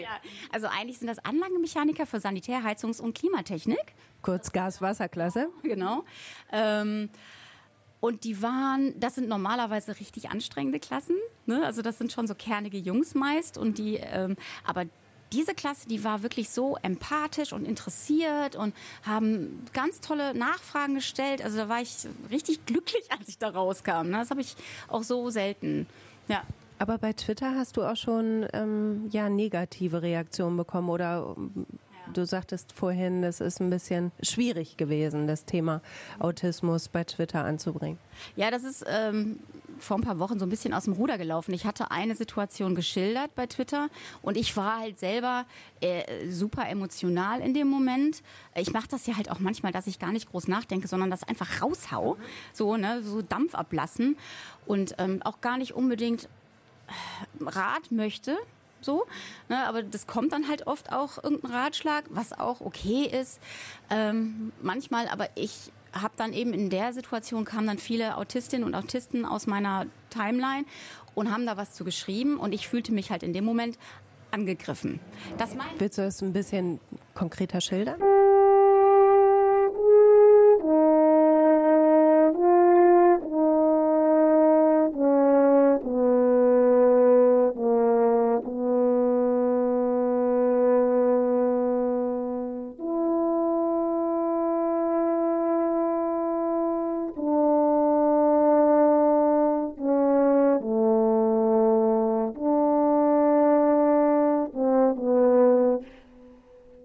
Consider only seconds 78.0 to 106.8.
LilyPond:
\new Staff \with { instrumentName = "horn" } { \time 4/4 \tempo 4 = 69 g'2 gis'4 dis'4~ | dis'4 f'4 dis'2 | cis'4 b2 ais4 | b1~ |
b4 e'2.~ | e'2 d'2~ | d'4 cis'4 a2 | d'2~ d'8 c'8 b4 | }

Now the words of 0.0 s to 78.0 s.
Ja, also eigentlich sind das Anlagenmechaniker für Sanitär, Heizungs- und Klimatechnik. Kurz Gaswasserklasse. Genau. Ähm, und die waren, das sind normalerweise richtig anstrengende Klassen. Ne? Also das sind schon so kernige Jungs meist. Und die, ähm, aber diese Klasse, die war wirklich so empathisch und interessiert und haben ganz tolle Nachfragen gestellt. Also da war ich richtig glücklich, als ich da rauskam. Ne? Das habe ich auch so selten. Ja. Aber bei Twitter hast du auch schon ähm, ja negative Reaktionen bekommen oder Du sagtest vorhin, es ist ein bisschen schwierig gewesen, das Thema Autismus bei Twitter anzubringen. Ja, das ist ähm, vor ein paar Wochen so ein bisschen aus dem Ruder gelaufen. Ich hatte eine Situation geschildert bei Twitter und ich war halt selber äh, super emotional in dem Moment. Ich mache das ja halt auch manchmal, dass ich gar nicht groß nachdenke, sondern das einfach raushau, so ne, so Dampf ablassen und ähm, auch gar nicht unbedingt äh, Rat möchte, so. Ne, aber das kommt dann halt oft auch irgendein Ratschlag, was auch okay ist. Ähm, manchmal, aber ich habe dann eben in der Situation kamen dann viele Autistinnen und Autisten aus meiner Timeline und haben da was zu geschrieben und ich fühlte mich halt in dem Moment angegriffen. Das mein Willst du das ein bisschen konkreter schildern?